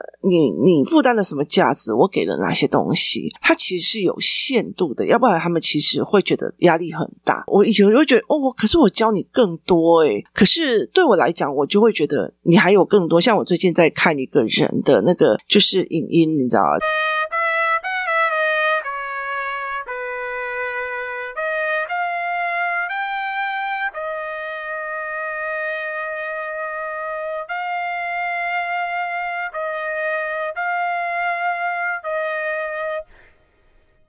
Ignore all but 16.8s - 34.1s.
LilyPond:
\new Staff \with { instrumentName = "trumpet" } { \time 4/4 \tempo 4 = 118 dis''4 e''4 fis''8 e''8 dis''4 | cis''2 b'2~ | b'4 dis''4 f''2 | g''2 dis''2~ |
dis''1~ | dis''4 f''2.~ | f''4 dis''2 f''4~ | f''2 dis''2 | }